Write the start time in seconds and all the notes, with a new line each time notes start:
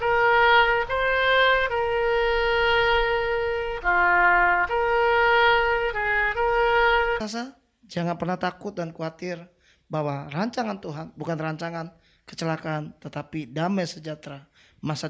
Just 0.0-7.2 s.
0.00 A#4
0.88 C5
1.69 A#4
3.82 F4
4.69 A#4
5.93 G#4
6.35 A#4